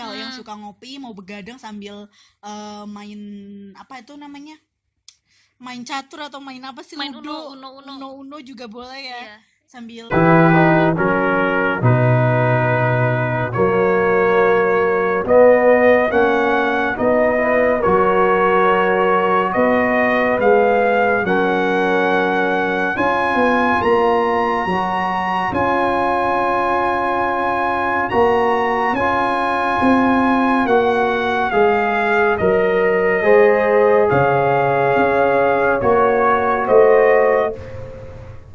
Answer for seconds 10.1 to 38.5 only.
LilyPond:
<<
  \new Staff \with { instrumentName = "trumpet" } { \time 4/4 \tempo 4 = 70 b'4 ais'4 b'2 | cis''2 dis''4 fis''4 | dis''4 cis''2 dis''4 | f''4 fis''2 gis''4 |
ais''2 gis''2~ | gis''4 ais''4 gis''2 | fis''4 f''4 dis''2 | f''2 cis''4 dis''4 | }
  \new Staff \with { instrumentName = "horn" } { \time 4/4 g'4 fis'2.~ | fis'1~ | fis'8 b'8 ais'2 b'4~ | b'4 ais'2 cis''4~ |
cis''1~ | cis''1~ | cis''2. c''4 | cis''2. c''4 | }
  \new Staff \with { instrumentName = "trombone" } { \time 4/4 e'8 dis'8 cis'4 dis'2 | ais2 b4 cis'4 | dis'8 e'8 fis'2. | gis'4 cis'2 f'4~ |
f'4 fis'4 f'2~ | f'4 fis'4 f'2 | fis'4 gis'4 ais'4 gis'4~ | gis'2 fis'2 | }
  \new Staff \with { instrumentName = "tuba" } { \time 4/4 e4 fis4 b,2 | fis2 b4 ais4 | b4 fis2 b4 | gis4 fis2 cis'8 b8 |
ais4 fis4 cis'2~ | cis'4 ais4 cis'4 c'4 | ais4 gis4 fis4 gis4 | cis4 cis'4 ais4 a4 | }
>>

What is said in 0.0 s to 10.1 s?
kalau yang Hmm. suka ngopi mau begadang sambil eh, main apa itu namanya? Main catur atau main apa sih? Main Ludo. Uno, Uno, Uno. Uno, Uno juga boleh ya. Iya. Sambil